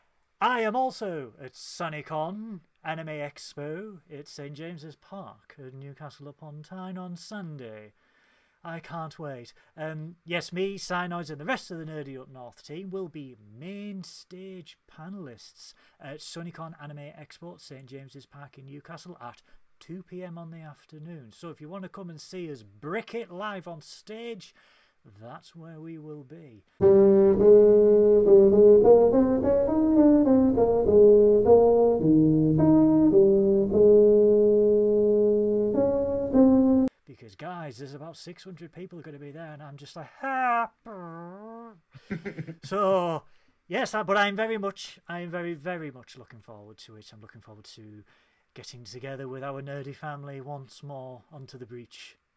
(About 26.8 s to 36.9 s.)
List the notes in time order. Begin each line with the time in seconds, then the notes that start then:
26.80 G3
27.38 G#3
28.26 G3
28.51 G#3
28.83 A#3
29.12 C4
29.43 C#4
29.67 D#4
29.96 D4
30.25 C4
30.56 A#3
30.86 G#3
31.45 A#3
31.99 D#3
32.58 D#4
33.11 G3
33.72 G#3
35.73 C#4
36.33 C4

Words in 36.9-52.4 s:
Because, guys, there's about 600 people going to be there, and I'm just like, ha! so, yes, but I'm very much, I'm very, very much looking forward to it. I'm looking forward to getting together with our nerdy family once more onto the breach,